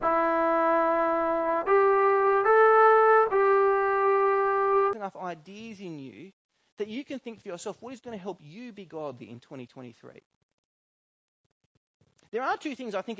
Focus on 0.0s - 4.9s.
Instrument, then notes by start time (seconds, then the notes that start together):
trombone
0.01 E4
1.66 G4
2.44 A4
3.31 G4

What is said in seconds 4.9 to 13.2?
enough ideas in you that you can think for yourself what is going to help you be godly in 2023. There are two things I think